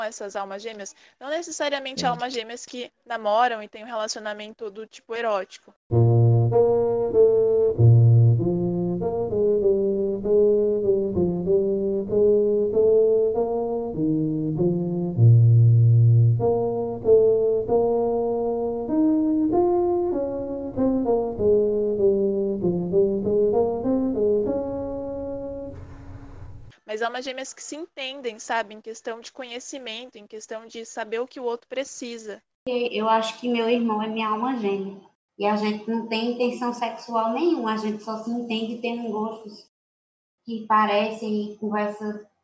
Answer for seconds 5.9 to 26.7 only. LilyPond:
\new Staff \with { instrumentName = "tuba" } { \time 4/4 \tempo 4 = 97 ais,4 ais4 a4 ais,4 | f4 ais8 gis8 g4 gis4 | g8 f8 g4 gis4 a4 | ais4 dis4 f4 ais,4~ |
ais,4 ais4 a4 ais4~ | ais4 dis'4 f'4 cis'4 | c'8 ais8 gis4 g4 f8 g8 | gis8 ais8 c'8 gis8 cis'2 | }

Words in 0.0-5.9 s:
essas almas gêmeas. Não necessariamente almas gêmeas que namoram e têm um relacionamento do tipo erótico,